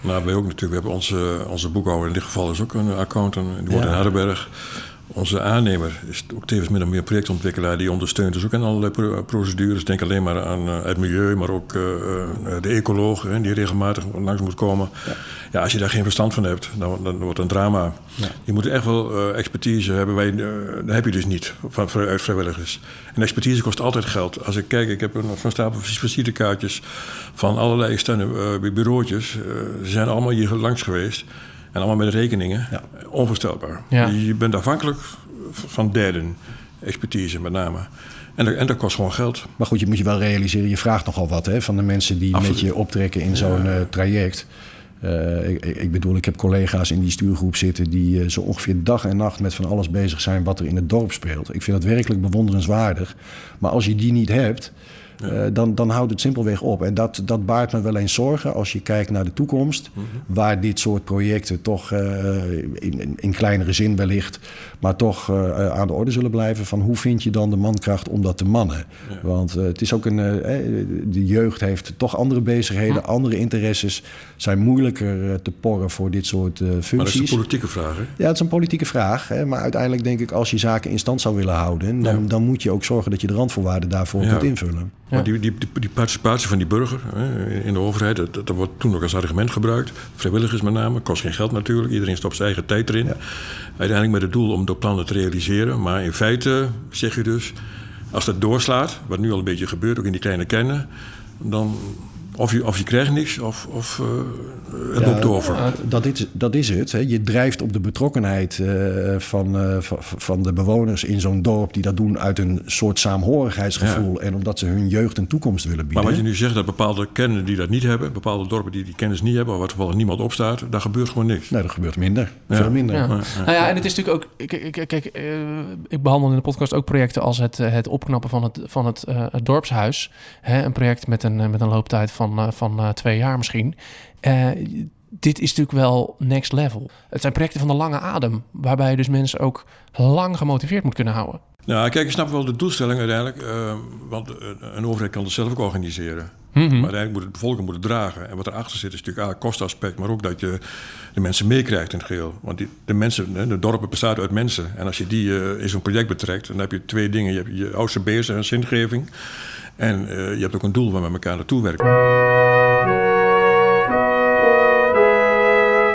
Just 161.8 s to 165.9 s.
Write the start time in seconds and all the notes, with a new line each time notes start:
161.80 B2 F#4 B4 D#5
162.83 F#3 A#4 C#5
163.86 B3 B4 D#5
164.41 A#3
164.92 G#3 G#4 E5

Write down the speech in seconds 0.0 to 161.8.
Nou, wij ook natuurlijk. We hebben onze, onze boekhouder, in dit geval is ook een accountant, die wordt ja. in Hardenberg. Onze aannemer is ook tevens min of meer projectontwikkelaar. Die ondersteunt dus ook in allerlei procedures. Denk alleen maar aan het milieu, maar ook de ecoloog die regelmatig langs moet komen. Ja. Ja, als je daar geen verstand van hebt, dan, dan wordt het een drama. Ja. Je moet echt wel expertise hebben. Wij, dat heb je dus niet van, uit vrijwilligers. En expertise kost altijd geld. Als ik kijk, ik heb nog zo'n stapel visitekaartjes van allerlei externe bureautjes. ze zijn allemaal hier langs geweest. En allemaal met rekeningen. Ja. Onvoorstelbaar. Ja. Je bent afhankelijk van derden. Expertise met name. En dat, en dat, kost gewoon geld. Maar goed, je moet je wel realiseren, je vraagt nogal wat hè, van de mensen die Absoluut. met je optrekken in zo'n uh, traject. Uh, ik, ik, bedoel, ik heb collega's in die stuurgroep zitten die uh, zo ongeveer dag en nacht met van alles bezig zijn wat er in het dorp speelt. Ik vind dat werkelijk bewonderenswaardig. Maar als je die niet hebt, uh, dan, dan houdt het simpelweg op. En dat, dat baart me wel eens zorgen als je kijkt naar de toekomst, mm -hmm. waar dit soort projecten toch in, in, kleinere zin wellicht, maar toch aan de orde zullen blijven. Van hoe vind je dan de mankracht om dat te mannen? Ja. Want het is ook een. de jeugd heeft toch andere bezigheden, hm. andere interesses, zijn moeilijker te porren voor dit soort functies. Maar dat is een politieke vraag, hè? Ja, het is een politieke vraag. Hè? Maar uiteindelijk denk ik, als je zaken in stand zou willen houden, dan, ja. dan moet je ook zorgen dat je de randvoorwaarden daarvoor kunt invullen. Maar die, die, die, participatie van die burger hè, in de overheid, dat, dat, wordt toen ook als argument gebruikt. Vrijwilligers met name, kost geen geld natuurlijk. Iedereen stopt zijn eigen tijd erin. Uiteindelijk met het doel om de plannen te realiseren. Maar in feite zeg je dus, als dat doorslaat, wat nu al een beetje gebeurt, ook in die kleine kennen, dan of je, of je krijgt niks, of, of uh, het loopt over. Dat is, dat is het. Hè. Je drijft op de betrokkenheid uh, van, uh, van de bewoners in zo'n dorp... die dat doen uit een soort saamhorigheidsgevoel... en omdat ze hun jeugd een toekomst willen bieden. Maar wat je nu zegt, dat bepaalde kennen die dat niet hebben... bepaalde dorpen die die kennis niet hebben... waar toevallig niemand op staat, daar gebeurt gewoon niks. Nee, dat gebeurt minder. Veel minder. Ja. Nou ja, en het is natuurlijk ook... Kijk, kijk ik behandel in de podcast ook projecten... als het, het opknappen van het, van het, het dorpshuis. Hè, een project met een, met een looptijd van van, uh, van uh, twee jaar misschien. Uh, dit is natuurlijk wel next level. Het zijn projecten van de lange adem, waarbij dus mensen ook lang gemotiveerd moet kunnen houden. Nou, kijk, ik snap wel de doelstelling uiteindelijk. want een overheid kan het zelf ook organiseren. Mm -hmm. Maar uiteindelijk moet het bevolking moet het dragen. En wat erachter zit is natuurlijk A, kostaspect, maar ook dat je de mensen meekrijgt in het geheel. Want die, de mensen, de dorpen bestaan uit mensen. En als je die uh, in zo'n project betrekt, dan heb je twee dingen. Je hebt je oudste beheerser en zingeving. En uh, je hebt ook een doel waar men elkaar naartoe werkt.